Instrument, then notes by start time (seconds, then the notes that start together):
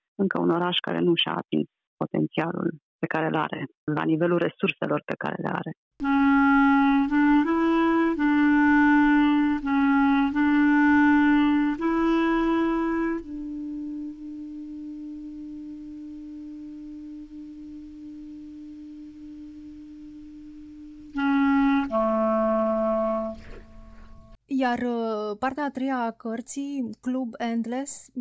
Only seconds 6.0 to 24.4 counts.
clarinet
6.00 C#4
7.08 D4
7.44 E4
8.16 D4
9.62 C#4
10.32 D4
11.78 E4
13.20 D4
21.14 C#4
21.89 A3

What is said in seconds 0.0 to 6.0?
încă un oraș care nu și-a atins potențialul pe care îl are, la nivelul resurselor pe care le are.